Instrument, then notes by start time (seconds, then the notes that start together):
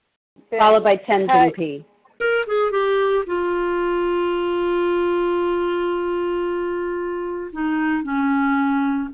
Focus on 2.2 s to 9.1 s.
clarinet
2.20 A#4
2.46 G#4
2.71 G4
3.26 F4
7.52 D#4
8.03 C#4